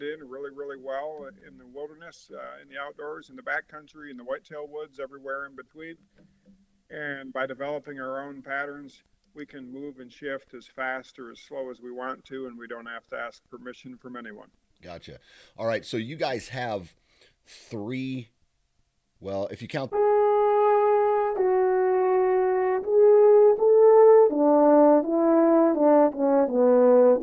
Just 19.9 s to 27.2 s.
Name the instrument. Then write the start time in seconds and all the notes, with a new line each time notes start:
horn
19.92 G#4
21.36 F#4
22.83 G#4
23.58 A4
24.29 D4
25.03 E4
25.74 D4
26.11 C#4
26.47 B3